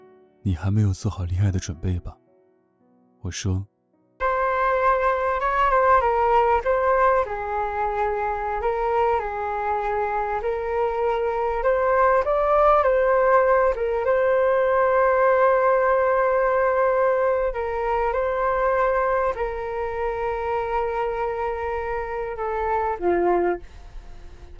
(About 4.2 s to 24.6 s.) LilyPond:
\new Staff \with { instrumentName = "flute" } { \time 4/4 \tempo 4 = 99 c''2 cis''8 c''8 ais'4 | c''4 gis'2~ gis'16 ais'8.~ | ais'16 gis'2 ais'4.~ ais'16~ | ais'16 c''4 d''4 c''4. ais'16~ |
ais'16 c''2.~ c''8.~ | c''2 ais'4 c''4~ | c''4 ais'2.~ | ais'2 a'4 f'4 | }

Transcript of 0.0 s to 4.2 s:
你还没有做好恋爱的准备吧？我说，